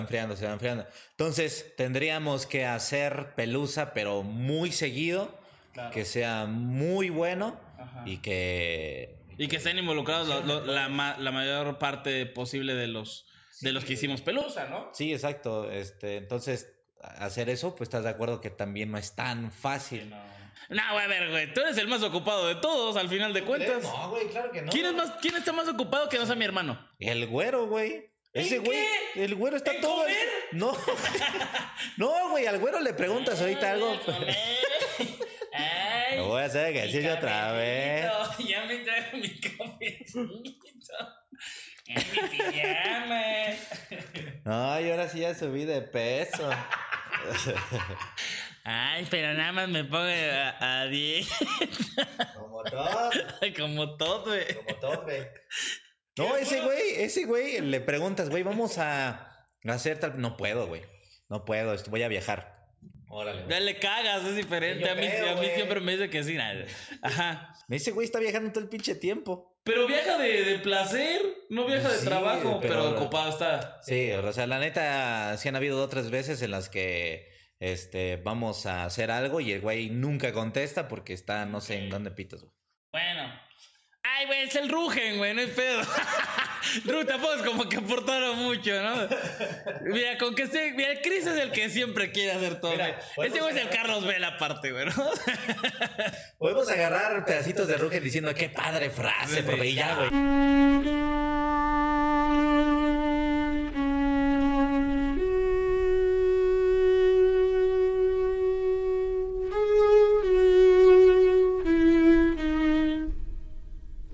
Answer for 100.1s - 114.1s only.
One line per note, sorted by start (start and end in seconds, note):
100.10 100.82 C#4
100.83 103.72 D4
103.73 105.17 C#4
105.17 109.50 F#4
109.51 110.22 G#4
110.22 111.64 F#4
111.64 112.36 E4
112.36 113.08 D#4